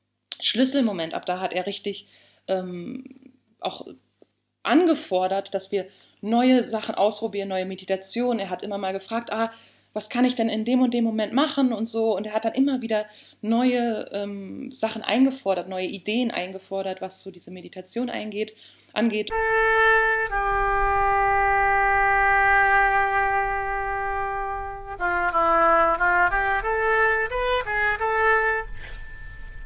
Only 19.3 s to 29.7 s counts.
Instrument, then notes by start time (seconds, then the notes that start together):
oboe
19.30 A4
20.29 G4
24.99 F4
25.32 E4
25.98 F4
26.30 G4
26.62 A4
27.30 B4
27.65 G#4
27.99 A4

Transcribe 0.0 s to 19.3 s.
Schlüsselmoment. Ab da hat er richtig ähm, auch angefordert, dass wir neue Sachen ausprobieren, neue Meditationen. Er hat immer mal gefragt, ah, was kann ich denn in dem und dem Moment machen und so. Und er hat dann immer wieder neue ähm, Sachen eingefordert, neue Ideen eingefordert, was so diese Meditation eingeht, angeht.